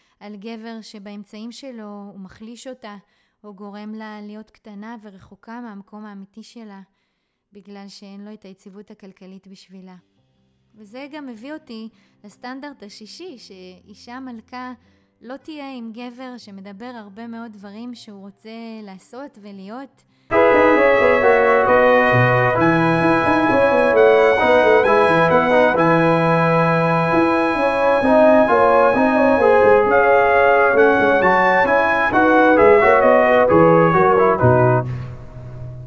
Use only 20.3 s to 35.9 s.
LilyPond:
<<
  \new Staff \with { instrumentName = "trumpet" } { \time 4/4 \tempo 4 = 132 e''2. dis''4~ | dis''4 gis''2. | fis''2 gis''4 fis''4 | gis''1~ |
gis''1~ | gis''4 f''2 fis''4 | a''4 gis''4 fis''4 e''4 | dis''4 cis''2 b'4 | }
  \new Staff \with { instrumentName = "horn" } { \time 4/4 b'4 cis''2 b'4~ | b'2. cis''4~ | cis''4 b'2.~ | b'1 |
cis''4 dis''4 cis''4 dis''8 cis''8 | c''4 cis''2.~ | cis''2 b'4. cis''8~ | cis''8 b'4. ais'4 fis'4 | }
  \new Staff \with { instrumentName = "trombone" } { \time 4/4 gis'2 fis'2~ | fis'4 e'2.~ | e'4 dis'4 e'4. dis'8 | e'1~ |
e'4 dis'4 f'4 dis'4 | gis'2. cis'4 | fis'4 e'4 fis'4 gis'8 fis'8~ | fis'4 gis'4 fis'8 e'8 dis'4 | }
  \new Staff \with { instrumentName = "tuba" } { \time 4/4 e'8 dis'8 cis'8 b8 ais4 b4 | b,4 e4 e'8 dis'8 cis'8 b8 | a4 b8 a8 gis8 e8 b4 | e2. e'4 |
cis'4 c'4 ais4 c'4 | ais8 gis8 cis'2 a8 gis8 | fis4 cis'4 dis'4 gis8 ais8 | b4 e4 fis4 b,4 | }
>>